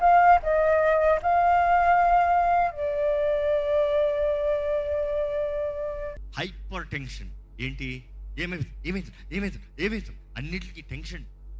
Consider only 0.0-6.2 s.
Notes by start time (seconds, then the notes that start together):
0.00 F5
0.42 D#5
1.22 F5
2.71 D5